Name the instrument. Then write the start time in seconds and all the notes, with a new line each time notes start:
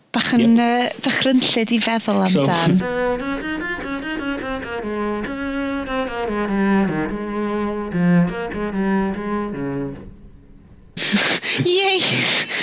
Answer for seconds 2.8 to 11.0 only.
cello
2.80 B3
3.20 C#4
3.41 D#4
3.60 F4
3.83 C#4
4.02 D#4
4.19 C#4
4.41 C4
4.63 A#3
4.82 G#3
5.26 C#4
5.87 C4
6.07 A#3
6.27 G#3
6.48 G3
6.88 D#3
7.09 G#3
7.92 F3
8.28 A#3
8.53 G#3
8.73 G3
9.15 G#3
9.53 C#3